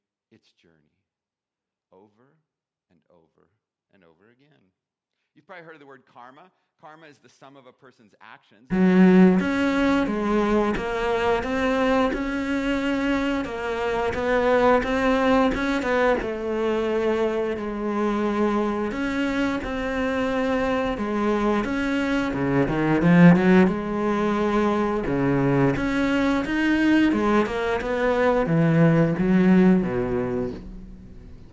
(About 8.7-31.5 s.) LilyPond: \new Staff \with { instrumentName = "cello" } { \time 4/4 \tempo 4 = 88 fis4 cis'4 gis4 ais4 | c'4 cis'2 ais4 | b4 c'4 cis'8 b8 a4~ | a4 gis2 cis'4 |
c'2 gis4 cis'4 | cis8 dis8 f8 fis8 gis2 | cis4 cis'4 dis'4 gis8 ais8 | b4 e4 fis4 b,4 | }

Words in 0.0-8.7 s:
its journey over and over and over again. You've probably heard of the word karma. Karma is the sum of a person's actions.